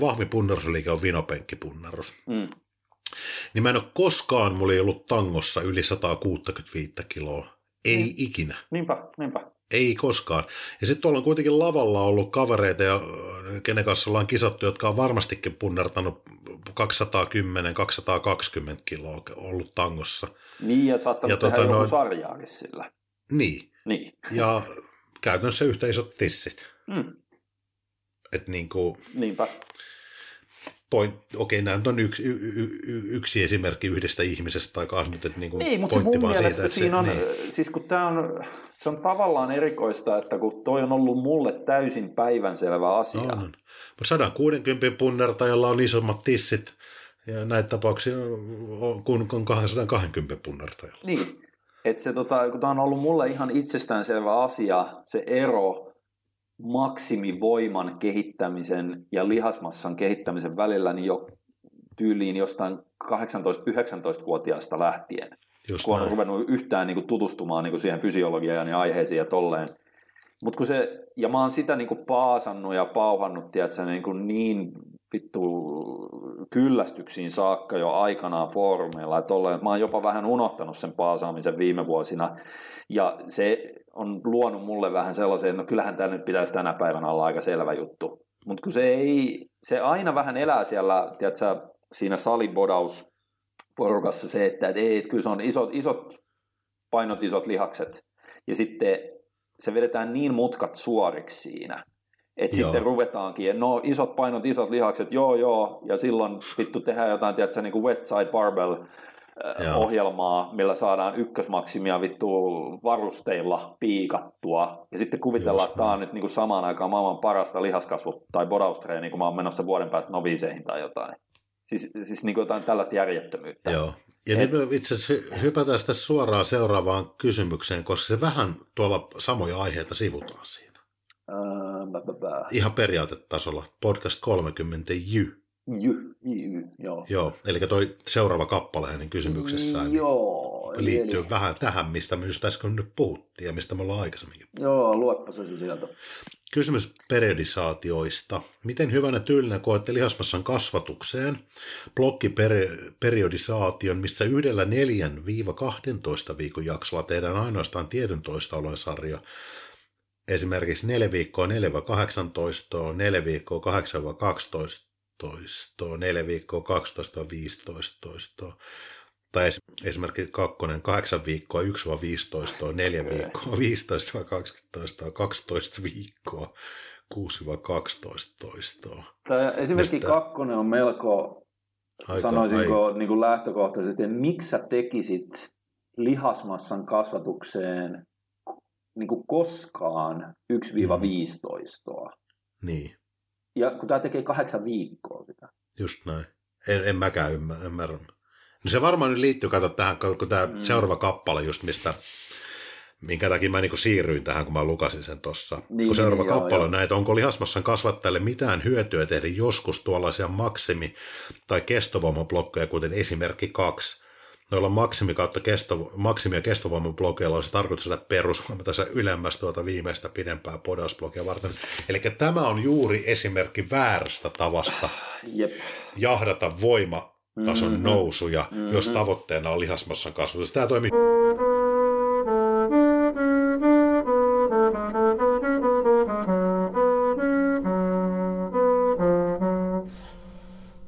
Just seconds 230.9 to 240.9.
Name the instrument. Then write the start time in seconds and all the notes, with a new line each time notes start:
bassoon
230.90 A#3
231.36 B3
232.24 A3
232.68 D4
233.13 C#4
233.60 D4
234.04 B3
234.49 A3
234.72 G#3
234.92 A3
235.17 B3
235.41 C#4
235.60 B3
235.83 A#3
236.06 G#3
236.25 F#3
236.72 B3
237.16 C#4
237.63 F#3
238.51 B3
238.97 F3
239.39 F#3